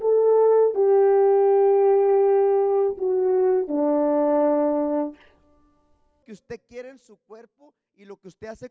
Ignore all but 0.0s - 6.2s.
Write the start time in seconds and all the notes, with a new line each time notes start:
0.00 A4
0.74 G4
2.97 F#4
3.67 D4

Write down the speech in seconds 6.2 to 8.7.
que usted quiere en su cuerpo y lo que usted hace